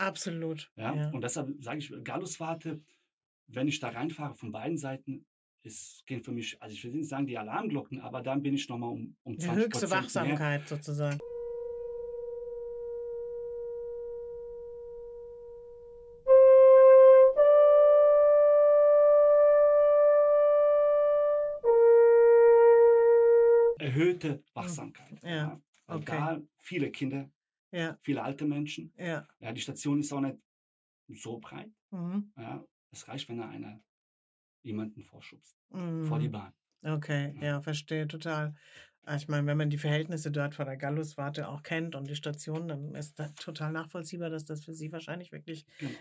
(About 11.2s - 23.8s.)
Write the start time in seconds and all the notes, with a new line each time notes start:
11.20 A#4
16.26 C5
17.36 D5
21.64 A#4